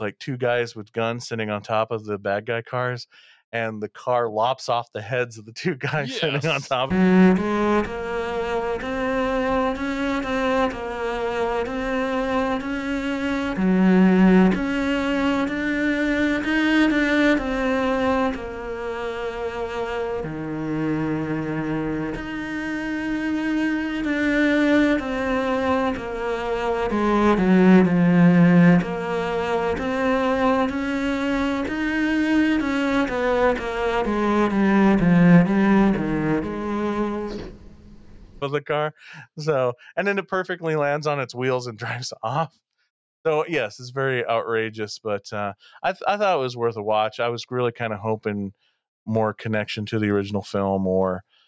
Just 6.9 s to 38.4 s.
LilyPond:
\new Staff \with { instrumentName = "cello" } { \time 4/4 \tempo 4 = 63 fis8 gis8 ais4 c'4 cis'8 c'8 | ais4 c'4 cis'4 fis4 | cis'4 d'4 dis'8 d'8 c'4 | ais2 dis2 |
dis'2 d'4 c'4 | ais4 gis8 fis8 f4 ais4 | c'4 cis'4 dis'4 cis'8 b8 | ais8 gis8 g8 f8 g8 dis8 gis4 | }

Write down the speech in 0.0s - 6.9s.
like two guys with guns sitting on top of the bad guy cars, and the car lops off the heads of the two guys sitting on top